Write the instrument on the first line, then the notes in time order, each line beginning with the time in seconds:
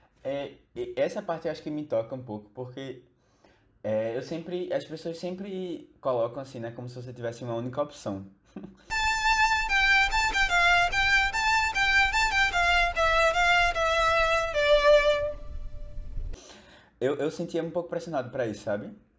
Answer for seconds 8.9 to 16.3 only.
violin
8.90 A5
9.68 G5
10.11 A5
10.33 G5
10.49 F5
10.92 G5
11.32 A5
11.74 G5
12.12 A5
12.31 G5
12.52 F5
12.96 E5
13.33 F5
13.74 E5
14.53 D5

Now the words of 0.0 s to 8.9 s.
É, e essa parte eu acho que me toca um pouco, porque é, eu sempre, as pessoas sempre colocam assim, né, como se você tivesse uma única opção.